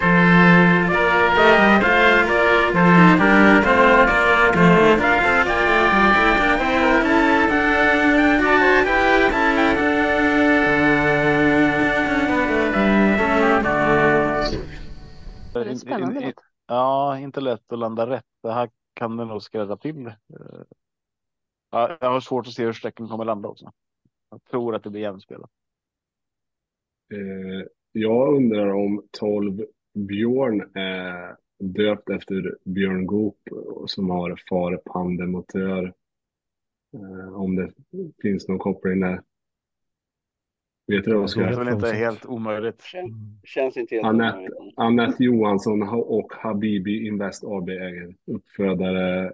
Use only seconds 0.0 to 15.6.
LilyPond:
<<
  \new Staff \with { instrumentName = "trumpet" } { \time 4/4 \tempo 4 = 132 c''2 d''4 dis''4 | f''4 d''4 c''4 ais'4 | c''4 d''4 c''4 f''4 | g''2.~ g''8 a''8~ |
a''8 fis''4. g''8 a''4 g''8~ | g''8 a''8 g''8 fis''2~ fis''8~ | fis''1 | e''2 d''2 | }
  \new Staff \with { instrumentName = "oboe" } { \time 4/4 a'2 ais'2 | c''4 ais'4 a'4 g'4 | f'2. ais'8 a'8 | d''2~ d''8 c''8 ais'8 a'8~ |
a'2~ a'8 d''8 c''8 b'8~ | b'8 a'2.~ a'8~ | a'2. b'4~ | b'4 a'8 g'8 fis'2 | }
  \new Staff \with { instrumentName = "cello" } { \time 4/4 f'2. g'4 | f'2~ f'8 dis'8 d'4 | c'4 ais4 a4 f'4~ | f'4. e'8 d'8 e'4.~ |
e'8 d'2 fis'4 g'8~ | g'8 e'4 d'2~ d'8~ | d'1~ | d'4 cis'4 a2 | }
  \new Staff \with { instrumentName = "cello" } { \time 4/4 f2 ais4 a8 g8 | a4 ais4 f4 g4 | a4 ais4 f8 dis8 d'8 c'8 | ais8 a8 g8 a8 ais8 c'4 cis'8~ |
cis'8 d'2. e'8~ | e'8 cis'4 d'2 d8~ | d2 d'8 cis'8 b8 a8 | g4 a4 d2 | }
>>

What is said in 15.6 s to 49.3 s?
det är in- spännande in- lopp. Ja, inte lätt att landa rätt. Det här kan det nog skrädda till. Eh, Ja, jag har svårt att se hur sträcken kommer landa också. Jag tror att det blir jämspelat. Eh, jag undrar om 12 Björn är döpt efter Björn Goop som har far pandemotör. Eh, om det finns någon koppling där. Vet du det Det är Oskar? väl inte helt omöjligt. Kän, känns inte helt Anette, omöjligt. Anette Johansson och Habibi Invest AB äger. Uppfödare